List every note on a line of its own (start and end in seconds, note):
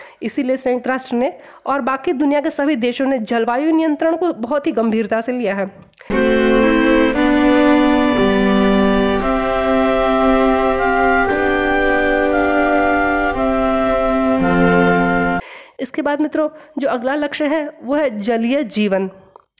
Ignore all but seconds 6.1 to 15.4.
6.10 7.13 A3
6.10 7.13 C4
6.10 6.62 F#4
6.10 7.14 C5
6.62 7.13 E4
7.13 8.17 B3
7.13 9.20 B3
7.13 8.17 D4
7.13 9.21 D5
8.18 9.21 G3
8.18 14.38 G4
9.20 11.27 C4
9.20 11.29 C4
9.20 10.77 E5
10.77 11.26 F5
11.26 13.37 B3
11.26 13.33 D4
11.26 12.29 G5
12.31 13.34 F5
13.33 15.40 C4
13.33 14.38 C4
13.33 14.39 E5
14.38 15.40 F3
14.38 15.40 A4
14.38 15.40 F5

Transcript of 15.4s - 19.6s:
इसके बाद मित्रों, जो अगला लक्ष्य है, वो है जलीय जीवन।